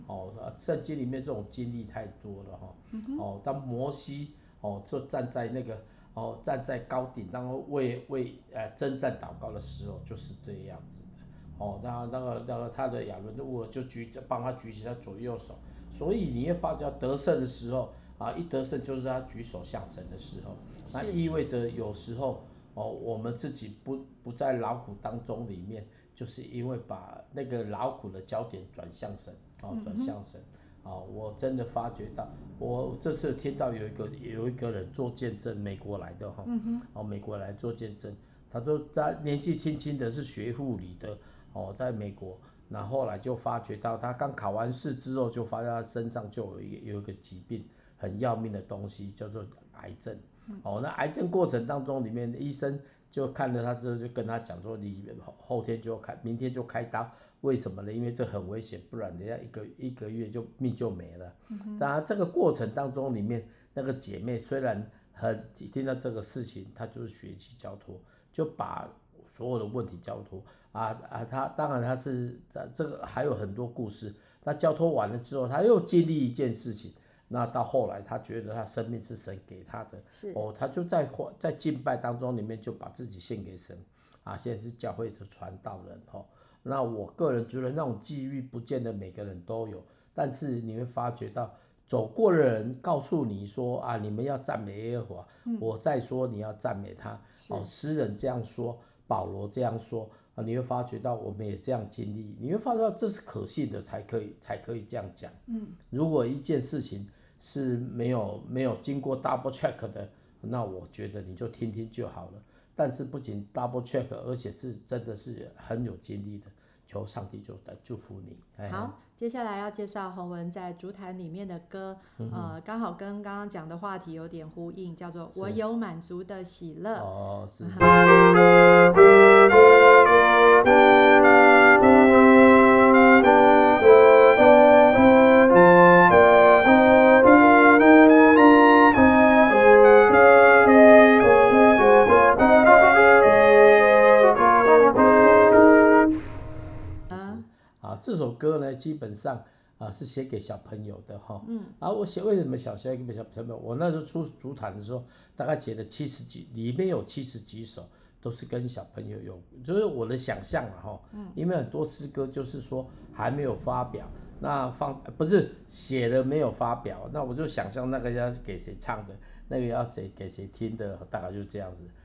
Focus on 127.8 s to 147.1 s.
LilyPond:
<<
  \new Staff \with { instrumentName = "trumpet" } { \time 4/4 \tempo 4 = 105 c''4 f''4 e''4 f''4 | d''4 g''4 f''4 e''4~ | e''4 f''8 g''2~ g''8~ | g''4. a''4 g''4.~ |
g''8 f''4 g''8 gis''8 ais''4 gis''8~ | gis''4 fis''8 f''4 dis''4 gis''8~ | gis''4. fis''8 f''4 dis''4~ | dis''4 cis''4 c''4 ais'4 | }
  \new Staff \with { instrumentName = "horn" } { \time 4/4 gis'8 ais'8 c''4 ais'4 c''4 | ais'4 g'2.~ | g'2~ g'8 c''4 d''8~ | d''8 c''2 d''4 c''8~ |
c''8. ais'2~ ais'8. dis''8~ | dis''8 c''4 cis''4 dis''4 cis''8 | dis''8 c''8 cis''8 dis''4 cis''4. | c''4 ais'4 gis'2 | }
  \new Staff \with { instrumentName = "trombone" } { \time 4/4 f'8 g'8 gis'4 g'4 f'4~ | f'4 d'2~ d'8 c'8~ | c'4. d'4 e'4 d'8~ | d'8 e'4 f'2 dis'8~ |
dis'8 f'4 dis'4 f'4 dis'8~ | dis'8 gis'2.~ gis'8~ | gis'8 fis'8 f'8 dis'8 f'16 fis'16 gis'4.~ | gis'8. fis'16 f'8 dis'16 cis'16 dis'2 | }
  \new Staff \with { instrumentName = "tuba" } { \time 4/4 f2 g4 a4 | ais4 b2 c'4~ | c'4. b4 a4 b8~ | b8 c'4 f4 ais4 c'8~ |
c'8 d'4 dis'4 d'4 c'8~ | c'8 gis4 cis'4 c'4 ais8 | c'8 gis8 ais8 c'8 cis'4 gis4~ | gis4 ais4 c'8 cis'8 dis'4 | }
>>